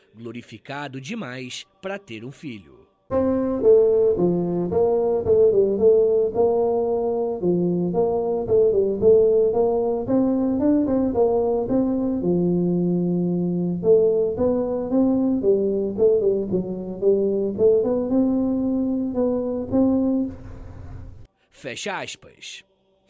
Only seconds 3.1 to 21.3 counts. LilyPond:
\new Staff \with { instrumentName = "tuba" } { \time 4/4 \tempo 4 = 112 c'4 a4 f4 ais4 | a8 g8 a4 ais2 | f4 ais4 a8 g8 a4 | ais4 c'4 d'8 c'8 ais4 |
c'4 f2. | a4 b4 c'4 g4 | a8 g8 fis4 g4 a8 b8 | c'2 b4 c'4 | }